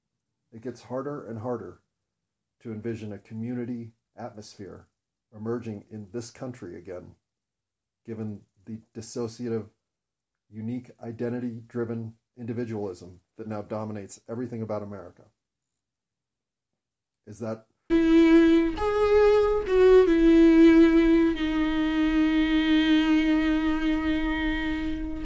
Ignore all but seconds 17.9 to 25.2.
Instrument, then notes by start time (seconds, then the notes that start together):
viola
17.90 E4
18.77 G#4
19.67 F#4
20.06 E4
21.35 D#4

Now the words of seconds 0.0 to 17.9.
It gets harder and harder to envision a community atmosphere emerging in this country again, given the dissociative, unique, identity driven individualism that now dominates everything about America. Is that